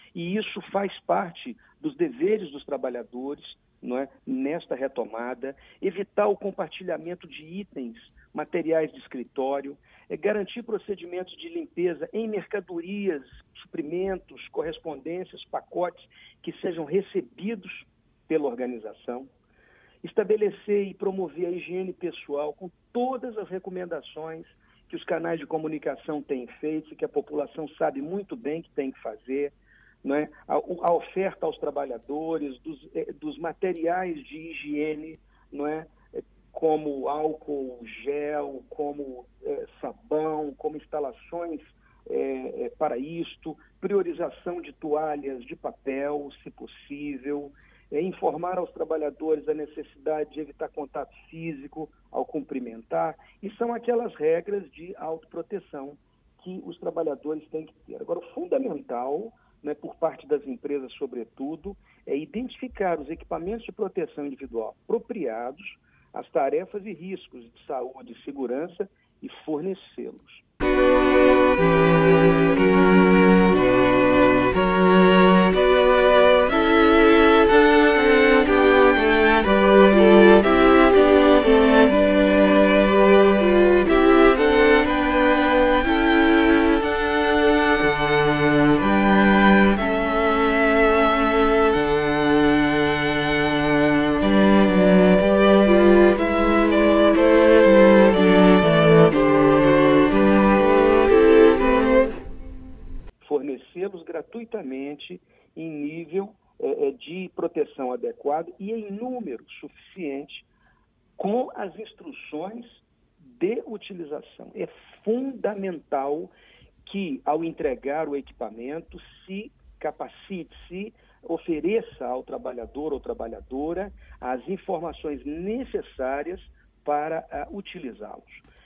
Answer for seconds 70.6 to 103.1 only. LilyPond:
<<
  \new Staff \with { instrumentName = "violin" } { \time 4/4 \tempo 4 = 61 b'2 ais'4 b'4 | cis''4 d''4 e''4 fis''4 | g''4 d''4 e''8 d''4.~ | d''4. e''8 fis''8 g''4.~ |
g''8 fis''2 g''4 e''8~ | e''4. fis''2~ fis''8 | d''2 e''8 d''8 c''4 | d''4 c''4 b'4 a'8 b'16 c''16 | }
  \new Staff \with { instrumentName = "violin" } { \time 4/4 fis'4 g'4 fis'2 | ais'4 b'4 a'2 | g'8 a'8 b'8 a'8 g'4 a'8 b'8~ | b'4. g'8 a'8 b'4 a'8~ |
a'2~ a'8 b'4 a'8~ | a'1 | b'2. a'4~ | a'4 g'8 fis'8 g'2 | }
  \new Staff \with { instrumentName = "viola" } { \time 4/4 d'4 cis'2 d'4 | fis'2 e'4 d'4~ | d'4 g'8 f'8 e'8 d'8 c'8 d'8~ | d'8 g'8 f'8 e'8 d'4. e'8~ |
e'8 d'2. cis'8~ | cis'4. d'2~ d'8~ | d'4 g'8 f'8 e'2 | d'8 a8 d'2 e'8 c'8 | }
  \new Staff \with { instrumentName = "cello" } { \time 4/4 b4 e4 fis4 b,4 | fis4 b4 cis'4 d'8 c'8 | b8 a8 g4 c'8 b8 a8 g8~ | g4. c'4 b4 cis'8~ |
cis'8 d'4 d4 g4 a8~ | a4. d2~ d8 | g8 fis8 g4 gis4 a8 g8 | fis8 e8 d4 g8 a8 c'8 a8 | }
>>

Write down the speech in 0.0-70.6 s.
e isso faz parte dos deveres dos trabalhadores, não é? Nesta retomada, evitar o compartilhamento de itens, materiais de escritório, é garantir procedimentos de limpeza em mercadorias, suprimentos, correspondências, pacotes que sejam recebidos pela organização estabelecer e promover a higiene pessoal com todas as recomendações que os canais de comunicação têm feito que a população sabe muito bem que tem que fazer, né? a, a oferta aos trabalhadores dos, eh, dos materiais de higiene, não é? Como álcool gel, como é, sabão, como instalações é, é, para isto, priorização de toalhas de papel, se possível, é, informar aos trabalhadores a necessidade de evitar contato físico ao cumprimentar, e são aquelas regras de autoproteção que os trabalhadores têm que ter. Agora, o fundamental, né, por parte das empresas, sobretudo, é identificar os equipamentos de proteção individual apropriados, as tarefas e riscos de saúde e segurança e fornecê-los.